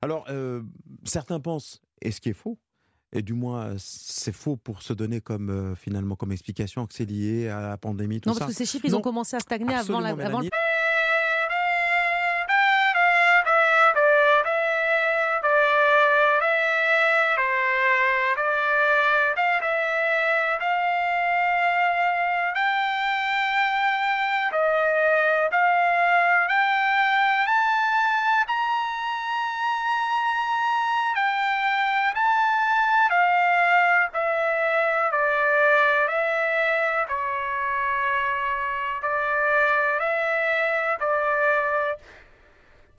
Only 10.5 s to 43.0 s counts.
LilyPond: \new Staff \with { instrumentName = "trumpet" } { \time 4/4 \tempo 4 = 61 e''4 f''4 g''8 f''8 e''8 d''8 | e''4 d''4 e''4 c''4 | d''4 f''16 e''4 f''4.~ f''16~ | f''16 g''2 dis''4 f''8.~ |
f''16 g''4 a''4 ais''4.~ ais''16~ | ais''4 g''4 a''4 f''4 | e''4 d''4 e''4 cis''4~ | cis''4 d''4 e''4 d''4 | }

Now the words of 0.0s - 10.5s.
Alors, euh, certains pensent, et ce qui est faux, et du moins c'est faux pour se donner comme euh, finalement comme explication que c'est lié à la pandémie, tout Non, ça. parce que ces chiffres, ils Non, ont commencé à stagner avant, la- absolument, avant le